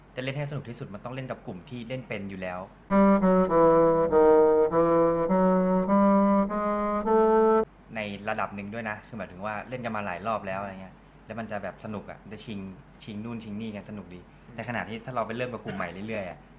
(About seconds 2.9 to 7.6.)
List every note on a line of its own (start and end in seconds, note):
2.90 3.20 G3
3.21 3.48 F#3
3.48 4.07 E3
4.09 4.69 D#3
4.70 5.28 E3
5.28 5.86 F#3
5.86 6.46 G3
6.48 7.04 G#3
7.04 7.63 A3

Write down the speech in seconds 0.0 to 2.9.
จะเล่นให้สนุกที่สุดมันต้องเล่นกับกลุ่มที่เล่นเป็นอยู่แล้ว